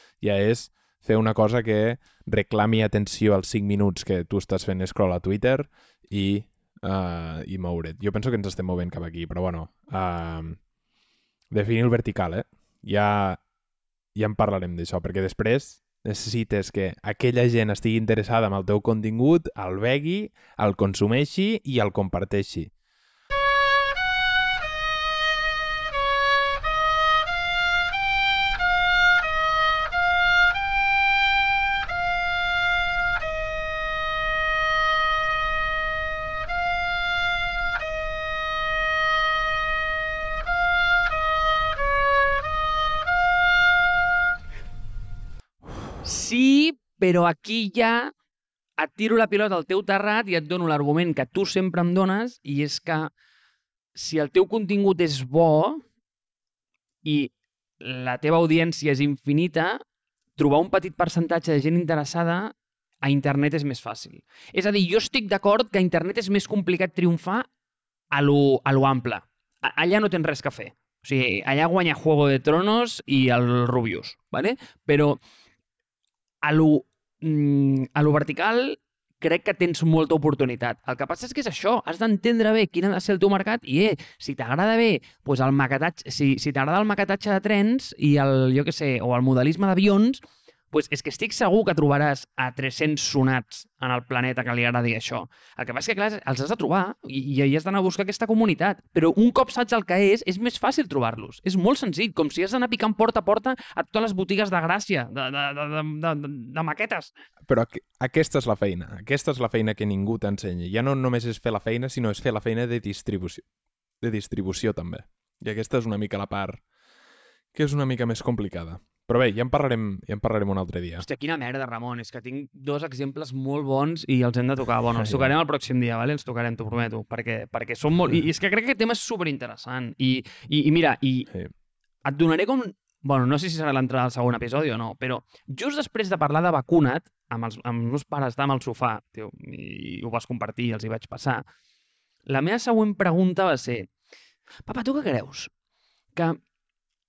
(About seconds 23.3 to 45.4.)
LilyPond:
\new Staff \with { instrumentName = "oboe" } { \time 4/4 \tempo 4 = 91 cis''4 fis''4 dis''2 | cis''4 dis''4 f''4 g''4 | f''4 dis''4 f''4 g''4~ | g''4 f''2 dis''4~ |
dis''1 | f''2 dis''2~ | dis''2 f''4 dis''4 | cis''4 dis''4 f''2 | }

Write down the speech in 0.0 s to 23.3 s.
Ja és fer una cosa que reclami atenció als 5 minuts que tu estàs fent scroll a Twitter i, uh, i moure't. Jo penso que ens estem movent cap aquí, però bueno, uh, definir el vertical, eh? Ja ja en parlarem d'això, perquè després necessites que aquella gent estigui interessada en el teu contingut, el vegui, el consumeixi i el comparteixi.